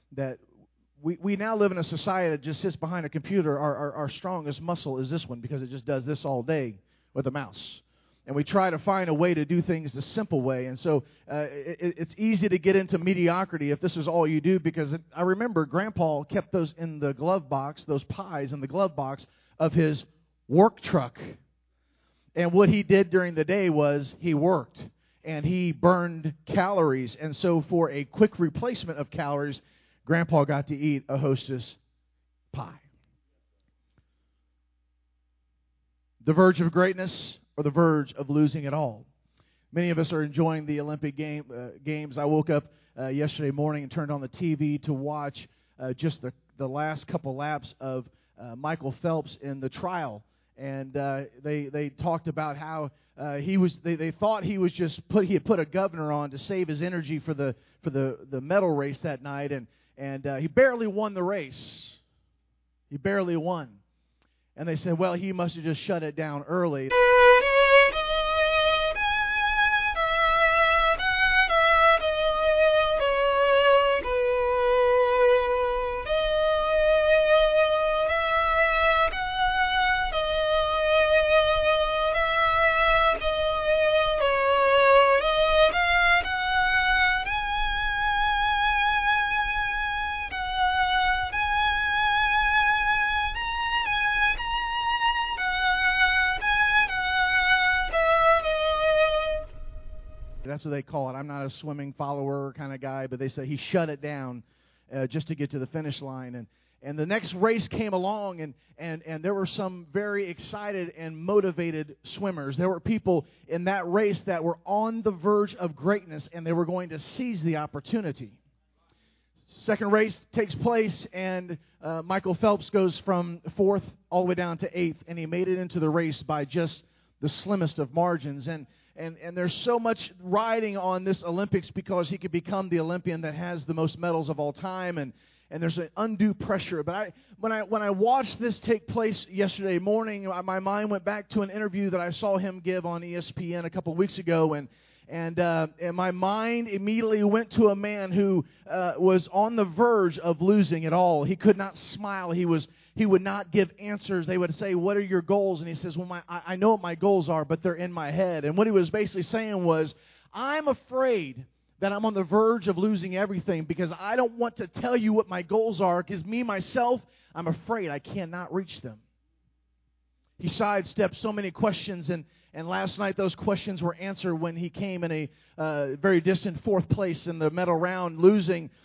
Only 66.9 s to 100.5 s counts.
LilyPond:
\new Staff \with { instrumentName = "violin" } { \time 4/4 \tempo 4 = 59 b'8 cis''8 dis''4 gis''4 e''4 | fis''8 e''8 dis''4 cis''4 b'4~ | b'4 dis''2 e''4 | fis''4 dis''2 e''4 |
dis''4 cis''4 dis''8 f''8 fis''4 | gis''2. fis''4 | gis''2 ais''8 gis''8 ais''4 | fis''4 gis''8 fis''4 e''8 dis''4 | }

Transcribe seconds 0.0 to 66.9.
that we, we now live in a society that just sits behind a computer. Our, our, our strongest muscle is this one because it just does this all day with a mouse and we try to find a way to do things the simple way. And so uh, it, it's easy to get into mediocrity if this is all you do because it, I remember Grandpa kept those in the glove box, those pies in the glove box of his work truck. And what he did during the day was he worked. and he burned calories. And so, for a quick replacement of calories, Grandpa got to eat a hostess pie. The verge of greatness or the verge of losing it all. Many of us are enjoying the Olympic game, uh, games. I woke up uh, yesterday morning and turned on the TV to watch uh, just the, the last couple laps of uh, Michael Phelps in the trial. And uh, they, they talked about how uh, he was they, they thought he was just put he had put a governor on to save his energy for the for the, the medal race that night and and he barely won the race. He barely won. And they said, well, he must have just shut it down early.